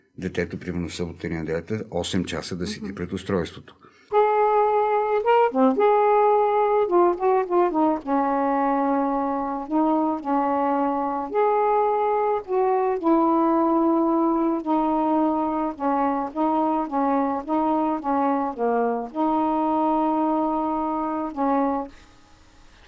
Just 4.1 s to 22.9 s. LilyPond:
\new Staff \with { instrumentName = "saxophone" } { \time 4/4 \tempo 4 = 108 gis'2 ais'8 c'8 gis'4~ | gis'4 f'8 fis'8 f'8 dis'8 cis'4~ | cis'2 dis'4 cis'4~ | cis'4 gis'2 fis'4 |
e'2. dis'4~ | dis'4 cis'4 dis'4 cis'4 | dis'4 cis'4 ais4 dis'4~ | dis'2. cis'4 | }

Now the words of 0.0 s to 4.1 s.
детето, примерно събота и неделята, 8 часа да седи пред устройството.